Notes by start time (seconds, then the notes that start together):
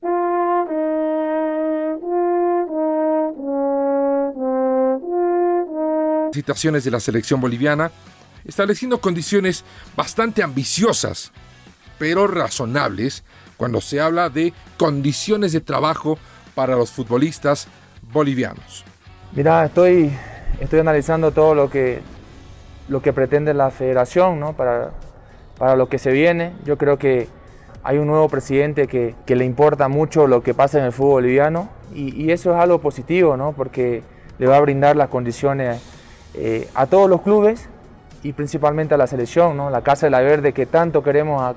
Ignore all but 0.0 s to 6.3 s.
0.02 F4
0.67 D#4
2.02 F4
2.67 D#4
3.36 C#4
4.33 C4
5.02 F4
5.66 D#4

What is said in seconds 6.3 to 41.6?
citaciones de la selección boliviana, estableciendo condiciones bastante ambiciosas, pero razonables, cuando se habla de condiciones de trabajo para los futbolistas bolivianos. Mira, estoy, estoy analizando todo lo que lo que pretende la federación ¿no? para, para lo que se viene. Yo creo que hay un nuevo presidente que, le importa mucho lo que pasa en el fútbol boliviano y, y, eso es algo positivo, ¿no? porque le va a brindar las condiciones eh, a todos los clubes y principalmente a la selección, ¿no? la Casa de la Verde que tanto queremos a